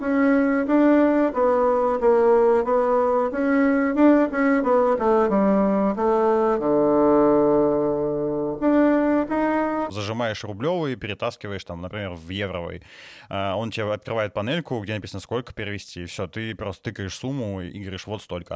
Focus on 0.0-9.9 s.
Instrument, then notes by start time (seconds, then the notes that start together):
bassoon
0.00 C#4
0.66 D4
1.33 B3
2.00 A#3
2.64 B3
3.31 C#4
3.95 D4
4.31 C#4
4.63 B3
4.98 A3
5.29 G3
5.95 A3
6.58 D3
8.60 D4
9.28 D#4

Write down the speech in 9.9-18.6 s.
зажимаешь рублевый, перетаскиваешь там, например, в евровый. А, он тебе открывает панельку, где написано, сколько перевести, и все, ты просто тыкаешь сумму и говоришь, вот столько.